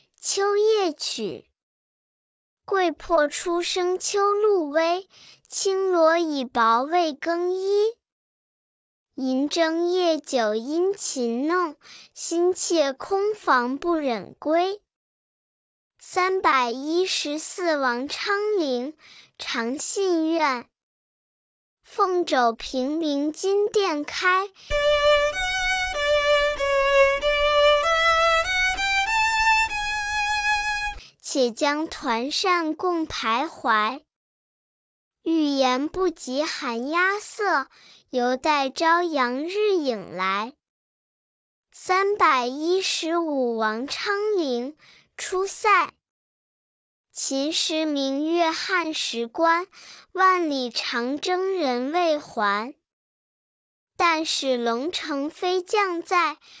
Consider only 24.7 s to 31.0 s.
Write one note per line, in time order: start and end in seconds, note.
24.70 25.32 D5
25.32 25.93 F#5
25.93 26.56 D5
26.57 27.20 C#5
27.21 27.83 D5
27.83 28.44 E5
28.44 28.75 F#5
28.77 29.06 G5
29.06 29.68 A5
29.69 30.94 G#5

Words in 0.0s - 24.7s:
《秋夜曲》。桂魄初生秋露微，青罗已薄未更衣。银筝夜久殷勤弄，心切空房不忍归。三百一十四王昌龄，长信愿。凤肘平明金殿开，